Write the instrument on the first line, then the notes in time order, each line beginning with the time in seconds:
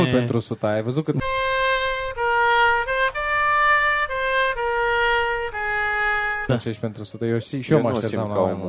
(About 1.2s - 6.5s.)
oboe
1.20 C5
2.16 A#4
2.86 C5
3.14 D5
4.08 C5
4.55 A#4
5.52 G#4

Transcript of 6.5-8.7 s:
muncești pentru 100? Eu și, și eu, eu mă nu o așteptam simt la ca mai o mult.